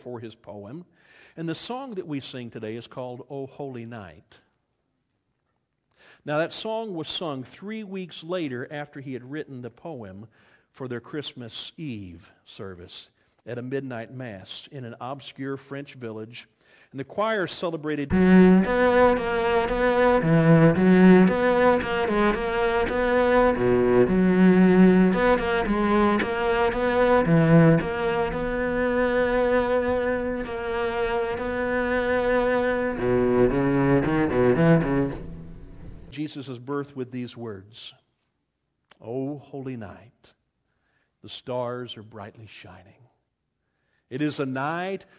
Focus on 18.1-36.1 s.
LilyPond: \new Staff \with { instrumentName = "cello" } { \time 4/4 \tempo 4 = 113 fis4 b4 ais4 b4 | e4 fis4 b4 ais8 gis8 | ais4 b4~ b16 b,4 fis8.~ | fis4~ fis16 b8 ais8 gis4 ais8.~ |
ais16 b4 e4 ais4 b8.~ | b2.~ b16 ais8.~ | ais4 b2. | b,4 cis4 dis8 b,8 e8 cis8 | }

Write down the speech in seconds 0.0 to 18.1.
for his poem. And the song that we sing today is called O Holy Night. Now, that song was sung three weeks later after he had written the poem for their Christmas Eve service at a midnight mass in an obscure French village. And the choir celebrated